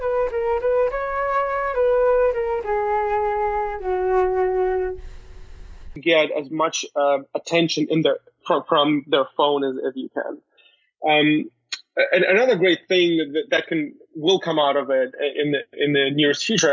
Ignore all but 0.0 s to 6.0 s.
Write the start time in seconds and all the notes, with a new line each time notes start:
0.00 B4
0.31 A#4
0.61 B4
0.91 C#5
1.74 B4
2.33 A#4
2.64 G#4
3.80 F#4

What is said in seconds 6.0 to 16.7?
get as much uh, attention in their from, from their phone as, as you can. Um, and another great thing that, that can will come out of it in the in the nearest future